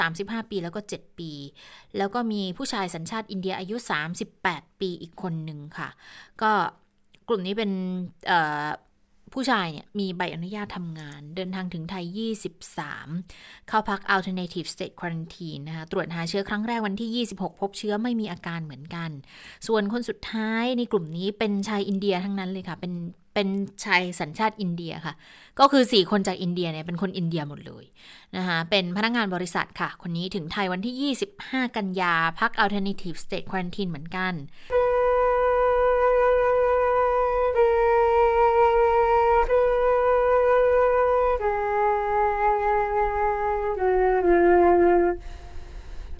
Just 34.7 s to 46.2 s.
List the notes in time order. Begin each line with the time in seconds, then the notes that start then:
34.70 B4
37.54 A#4
39.48 B4
41.39 G#4
43.76 F#4
44.22 F4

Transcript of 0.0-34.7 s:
35 ปีแล้วก็ 7 ปี แล้วก็มีผู้ชายสัญชาติอินเดียอายุ 38 ปีอีกคนหนึ่งค่ะ ก็กลุ่มนี้เป็นผู้ชายเนี่ยมีใบอนุญาตทำงาน เดินทางถึงไทย 23 เข้าพัก alternative state quarantine นะคะตรวจหาเชื้อครั้งแรกวันที่ 26 พบเชื้อไม่มีอาการเหมือนกัน ส่วนคนสุดท้ายในกลุ่มนี้เป็นชายอินเดียทั้งนั้นเลยค่ะ เป็นเป็นชายสัญชาติอินเดียค่ะ ก็คือ 4 คนจากอินเดียเนี่ยเป็นคนอินเดียหมดเลย นะคะเป็นพนักงานบริษัทค่ะ คนนี้ถึงไทยวันที่ 25 กันยาพัก alternative state quarantine เหมือนกัน